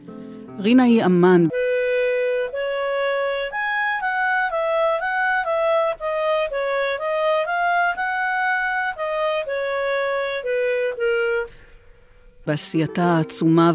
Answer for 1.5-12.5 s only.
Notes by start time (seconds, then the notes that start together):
1.50 B4
2.52 C#5
3.51 G#5
4.01 F#5
4.50 E5
5.00 F#5
5.44 E5
5.99 D#5
6.50 C#5
6.98 D#5
7.45 F5
7.95 F#5
8.95 D#5
9.46 C#5
10.43 B4
10.96 A#4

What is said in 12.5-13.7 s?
בעשייתה העצומה